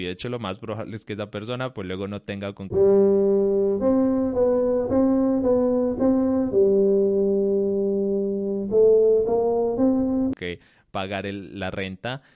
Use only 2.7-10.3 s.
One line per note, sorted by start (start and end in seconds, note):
2.71 3.79 G3
3.79 4.34 C4
4.34 4.88 B3
4.89 5.42 C4
5.42 5.96 B3
5.99 6.51 C4
6.51 8.69 G3
8.70 9.25 A3
9.26 9.77 A#3
9.77 10.31 C4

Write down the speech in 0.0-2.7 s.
Y de hecho lo más probable es que esa persona pues luego no tenga con